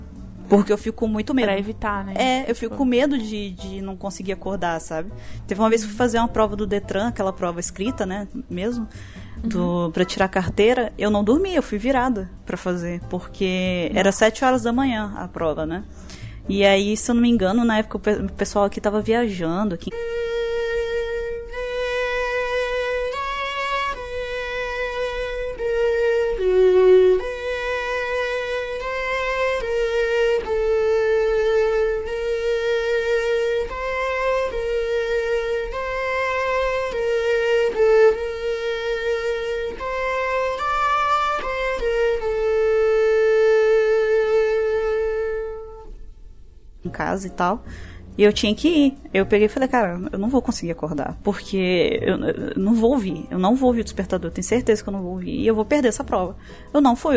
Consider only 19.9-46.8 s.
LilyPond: \new Staff \with { instrumentName = "viola" } { \time 4/4 \tempo 4 = 74 ais'2 b'2 | cis''4 b'2 ais'4 | fis'4 b'2 c''4 | ais'4 a'2 ais'4~ |
ais'4 c''4 ais'4. c''8~ | c''4 ais'4 a'8 ais'4.~ | ais'8 c''4 d''4 c''8 ais'8 a'8~ | a'1 | }